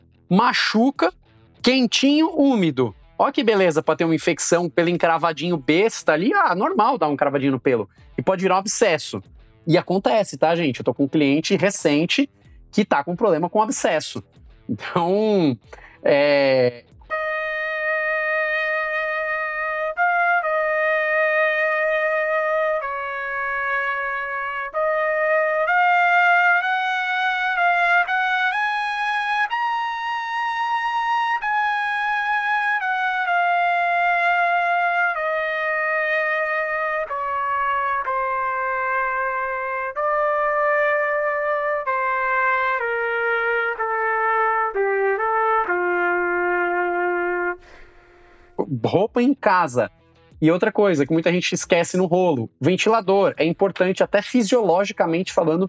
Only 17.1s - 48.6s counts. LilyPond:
\new Staff \with { instrumentName = "trumpet" } { \time 4/4 \tempo 4 = 63 dis''2. f''8 dis''8~ | dis''2 cis''2 | dis''4 f''4 fis''4 f''8 fis''8 | gis''4 ais''2 gis''4~ |
gis''8 fis''8 f''2 dis''4~ | dis''4 cis''4 c''2 | d''2 c''4 ais'4 | a'4 g'8 a'8 f'2 | }